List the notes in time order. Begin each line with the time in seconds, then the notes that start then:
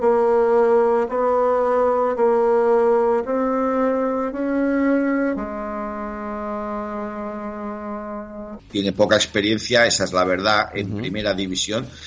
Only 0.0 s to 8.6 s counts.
0.00 A#3
1.09 B3
2.16 A#3
3.25 C4
4.32 C#4
5.36 G#3